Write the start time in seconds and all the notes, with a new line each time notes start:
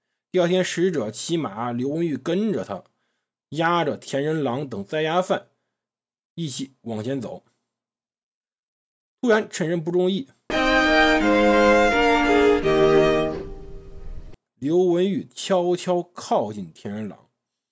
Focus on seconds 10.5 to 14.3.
10.50 C4 D#4 D#5 G5
10.84 A#3
11.20 G#3 C5 F5
11.90 A#3 D4 A#4
12.26 G#4
12.62 D#3 A#3 G4 D#5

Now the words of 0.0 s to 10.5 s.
第二天，使者骑马，刘文玉跟着他，押着田仁郎等在押犯一起往前走。突然，趁人不注意，